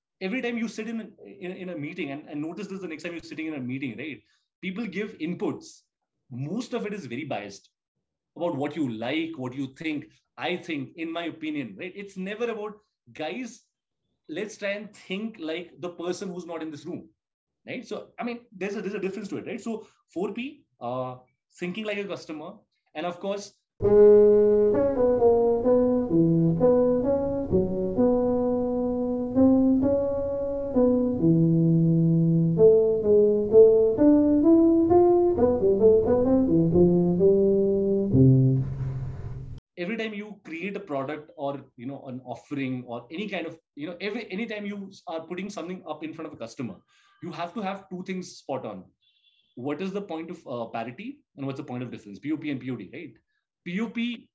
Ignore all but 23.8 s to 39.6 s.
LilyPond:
\new Staff \with { instrumentName = "tuba" } { \time 4/4 \tempo 4 = 130 gis2 cis'8 b8 ais4 | b4 e4 b4 cis'4 | fis4 b2. | c'4 cis'2 b4 |
e2. a4 | gis4 a4 d'4 e'4 | f'4 b8 g8 a8 b8 c'8 e8 | f4 g2 c4 | }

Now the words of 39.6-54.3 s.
every time you create a product or you know an offering or any kind of you know every anytime you are putting something up in front of a customer, you have to have two things spot on. What is the point of uh, parity and what's the point of difference? POP and POD, right? POP